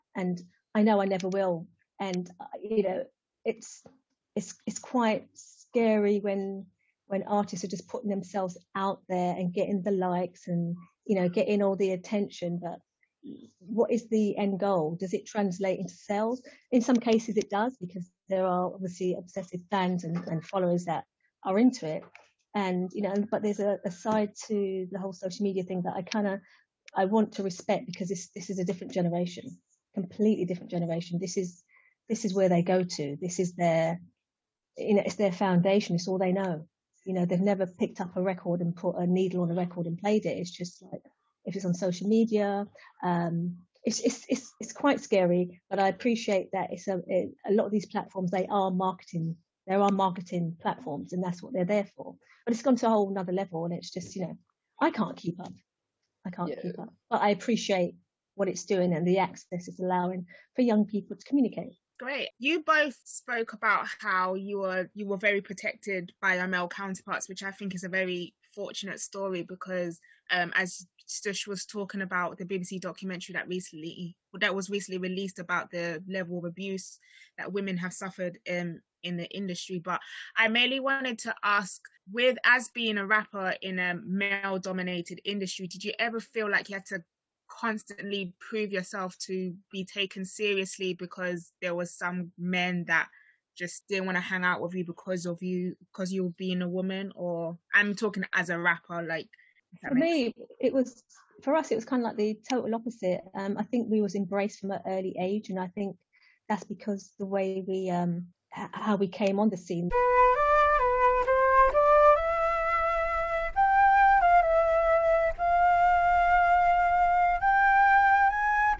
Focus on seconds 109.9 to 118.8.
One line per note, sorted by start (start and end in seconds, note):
109.91 110.35 B4
110.35 110.78 D5
110.78 111.24 B4
111.26 111.71 C5
111.72 112.15 D5
112.15 113.51 E5
113.55 114.21 G5
114.21 114.41 F5
114.41 115.32 E5
115.38 117.40 F5
117.40 118.29 G5
118.29 118.75 G#5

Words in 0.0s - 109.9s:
And I know I never will. And, uh, you know, it's, it's, it's quite scary when, when artists are just putting themselves out there and getting the likes and you know, getting all the attention, but what is the end goal? Does it translate into sales? In some cases it does because there are obviously obsessive fans and, and followers that are into it. And, you know, but there's a, a side to the whole social media thing that I kind of, I want to respect because this, this is a different generation, completely different generation. This is, this is where they go to. This is their, you know, it's their foundation. It's all they know you know, they've never picked up a record and put a needle on a record and played it. It's just like, if it's on social media, um, it's, it's, it's, it's quite scary, but I appreciate that it's a, it, a lot of these platforms, they are marketing, there are marketing platforms and that's what they're there for. But it's gone to a whole another level and it's just, you know, I can't keep up. I can't yeah. keep up, but I appreciate what it's doing and the access it's allowing for young people to communicate. Great. You both spoke about how you were you were very protected by your male counterparts, which I think is a very fortunate story because um, as Stush was talking about the BBC documentary that recently that was recently released about the level of abuse that women have suffered in in the industry. But I mainly wanted to ask, with as being a rapper in a male dominated industry, did you ever feel like you had to constantly prove yourself to be taken seriously because there was some men that just didn't want to hang out with you because of you because you being a woman or i'm talking as a rapper like for me sense. it was for us it was kind of like the total opposite. Um, i think we was embraced from an early age and i think that's because the way we um, how we came on the scene.